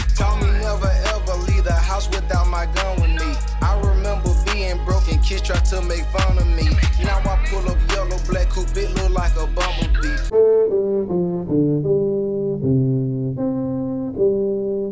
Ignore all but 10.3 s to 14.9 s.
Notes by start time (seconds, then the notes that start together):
10.31 A3
10.69 G3
11.08 F3
11.48 D3
11.83 G3
12.63 C3
13.36 C4
14.17 G3